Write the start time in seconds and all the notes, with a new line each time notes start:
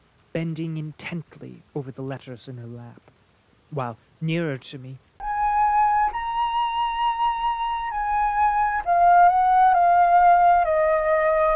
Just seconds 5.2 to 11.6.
5.20 G#5
6.12 A#5
7.90 G#5
8.85 F5
9.28 F#5
9.73 F5
10.64 D#5